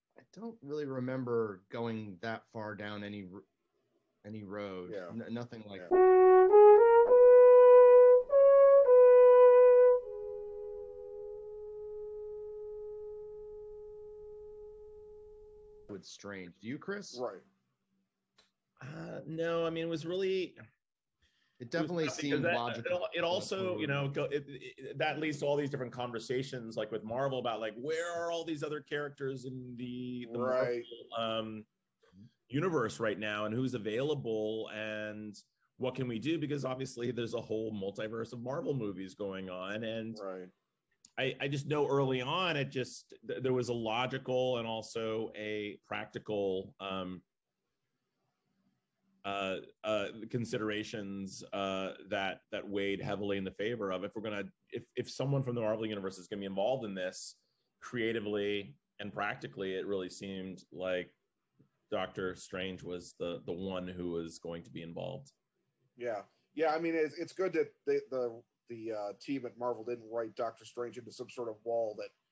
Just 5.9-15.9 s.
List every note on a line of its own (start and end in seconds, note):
5.91 6.49 F#4
6.49 6.77 G#4
6.77 7.06 A#4
7.07 8.25 B4
8.29 8.85 C#5
8.85 10.02 B4
10.02 15.89 G#4